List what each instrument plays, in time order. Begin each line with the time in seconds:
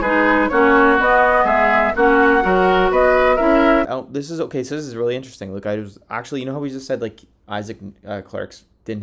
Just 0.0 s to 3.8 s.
0.00 bassoon G#3, clarinet D#4, oboe G#4, flute B4
0.49 bassoon A#3, clarinet C#4, oboe F#4, flute C#5
0.98 clarinet B3, bassoon B3, flute D#5
1.44 bassoon G#3, oboe G#4, flute E5
1.95 bassoon A#3, clarinet C#4, oboe F#4, flute F#5
2.41 bassoon F#3, clarinet F#4, oboe A#4
2.90 bassoon B3, oboe B4, flute D#5
3.36 bassoon C#4, clarinet E4, oboe A#4, flute E5